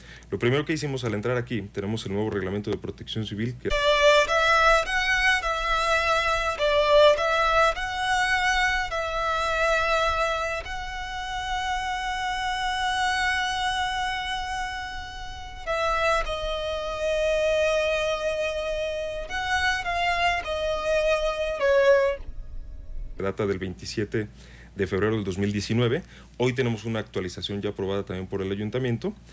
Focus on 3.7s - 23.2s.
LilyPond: \new Staff \with { instrumentName = "violin" } { \time 4/4 \tempo 4 = 104 d''4 e''4 fis''4 e''4~ | e''4 d''4 e''4 fis''4~ | fis''4 e''2. | fis''1~ |
fis''1~ | fis''8. e''4 dis''2~ dis''16~ | dis''2. fis''4 | f''4 dis''2 cis''4 | }